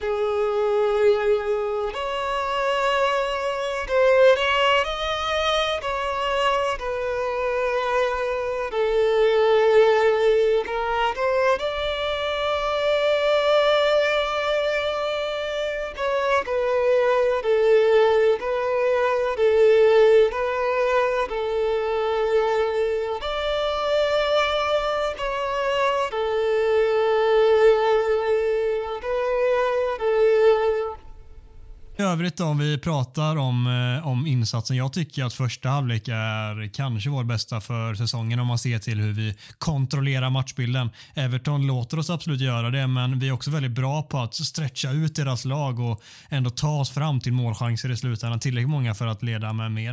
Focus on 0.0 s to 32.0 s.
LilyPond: \new Staff \with { instrumentName = "violin" } { \time 4/4 \tempo 4 = 62 gis'2 cis''2 | c''8 cis''8 dis''4 cis''4 b'4~ | b'4 a'2 ais'8 c''8 | d''1~ |
d''8 cis''8 b'4 a'4 b'4 | a'4 b'4 a'2 | d''2 cis''4 a'4~ | a'2 b'4 a'4 | }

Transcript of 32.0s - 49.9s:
övrigt då, om vi pratar om, eh, om insatsen. Jag tycker att första halvlek är kanske vår bästa för säsongen om man ser till hur vi kontrollerar matchbilden. Everton låter oss absolut göra det, men vi är också väldigt bra på att stretcha ut deras lag och ändå ta oss fram till målchanser i slutändan. Tillräckligt många för att leda med mer